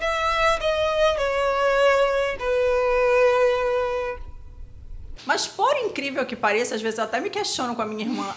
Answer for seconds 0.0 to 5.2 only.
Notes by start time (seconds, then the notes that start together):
0.00 E5
0.60 D#5
1.17 C#5
2.39 B4